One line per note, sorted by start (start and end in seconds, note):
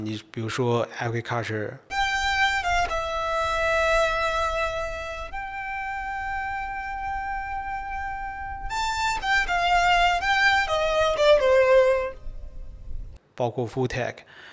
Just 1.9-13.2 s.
1.90 2.63 G5
2.63 2.87 F5
2.89 5.31 E5
5.31 8.69 G5
8.69 9.18 A5
9.21 9.46 G5
9.47 10.20 F5
10.20 10.67 G5
10.67 11.16 D#5
11.17 11.40 D5
11.40 12.13 C5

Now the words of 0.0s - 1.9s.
你比如说 agriculture，